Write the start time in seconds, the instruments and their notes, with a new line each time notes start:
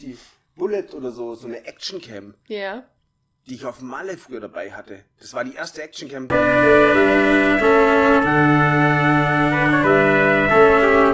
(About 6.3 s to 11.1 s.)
6.30 tuba B3, cello D4, trumpet B4 D5
6.62 tuba A3
6.93 tuba G3, trumpet E5
7.60 tuba A3, cello C#4, trumpet A4
8.23 tuba D3, cello D4, trumpet F#5
9.51 trumpet B4
9.71 trumpet C#5
9.83 tuba G3, trumpet B4 E5
10.49 tuba A3, cello C#4, trumpet A4
10.82 trumpet G4